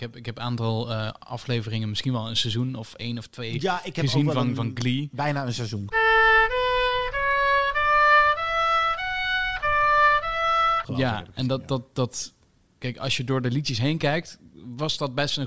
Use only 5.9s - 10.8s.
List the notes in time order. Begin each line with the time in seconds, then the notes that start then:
5.92 A4
6.49 B4
7.12 C#5
7.74 D5
8.35 E5
8.97 F#5
9.61 D5
10.21 E5